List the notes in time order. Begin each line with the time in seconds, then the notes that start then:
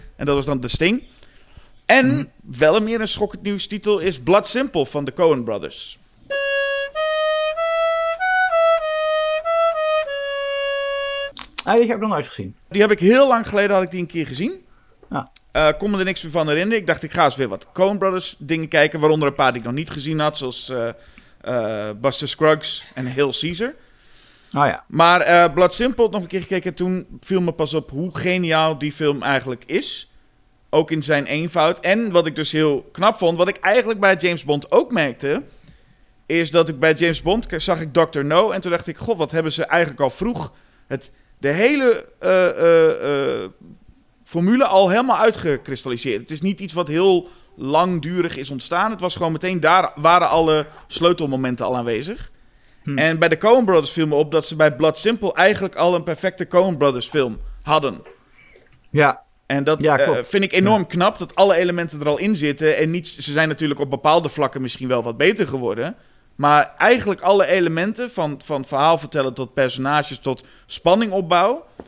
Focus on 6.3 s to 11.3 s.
6.30 C#5
6.94 D#5
7.55 E5
8.18 F#5
8.50 E5
8.79 D#5
9.43 E5
9.73 D#5
10.05 C#5